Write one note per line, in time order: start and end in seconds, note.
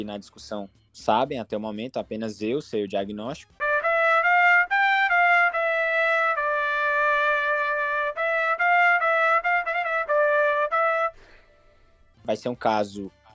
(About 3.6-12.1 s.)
3.60 3.81 D5
3.82 4.23 E5
4.23 4.65 F5
4.69 5.09 G5
5.09 5.51 F5
5.52 6.36 E5
6.36 8.15 D5
8.16 8.58 E5
8.58 9.00 F5
9.00 9.42 E5
9.43 9.64 F5
9.65 9.73 E5
9.73 9.84 F5
9.84 10.05 E5
10.08 10.70 D5
10.70 11.13 E5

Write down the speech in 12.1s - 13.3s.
Vai ser um caso